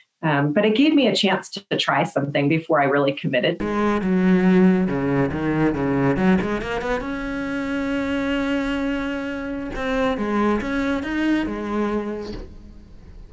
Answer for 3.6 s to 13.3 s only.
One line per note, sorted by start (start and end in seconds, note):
3.60 4.01 G#3
4.01 4.87 F#3
4.87 5.30 C#3
5.31 5.74 D#3
5.74 6.16 C#3
6.16 6.38 F#3
6.41 6.61 G#3
6.61 6.81 A#3
6.81 7.00 B3
7.00 9.70 C#4
9.75 10.17 C4
10.17 10.60 G#3
10.61 11.03 C#4
11.03 11.46 D#4
11.46 12.32 G#3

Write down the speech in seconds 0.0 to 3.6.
Um, but it gave me a chance to, to, try something before I really committed